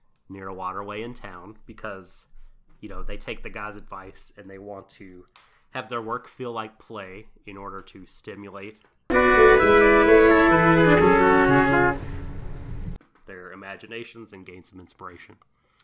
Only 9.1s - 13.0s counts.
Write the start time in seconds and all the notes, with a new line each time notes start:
9.10 B3 F#4 B4 D5
9.36 A3
9.58 G#3 E4 E5
9.81 D5
10.05 A3 C#5
10.29 A4
10.49 E3 B4
10.76 G#4
10.85 D4
10.99 F#3 C#4 A4
11.20 F#4
11.47 C#3 G#4
11.71 F4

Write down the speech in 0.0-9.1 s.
near a waterway in town because you know they take the guy's advice and they want to have their work feel like play in order to stimulate